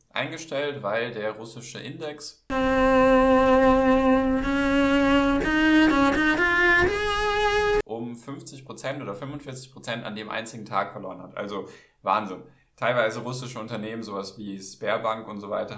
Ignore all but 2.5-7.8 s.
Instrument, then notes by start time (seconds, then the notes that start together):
cello
2.50 C4
4.43 C#4
5.44 D#4
5.90 C#4
6.15 D#4
6.37 F4
6.87 G#4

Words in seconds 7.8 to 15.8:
um 50 Prozent oder 45 Prozent an dem einzigen Tag verloren hat. Also Wahnsinn. Teilweise russische Unternehmen, sowas wie Sperrbank und so weiter,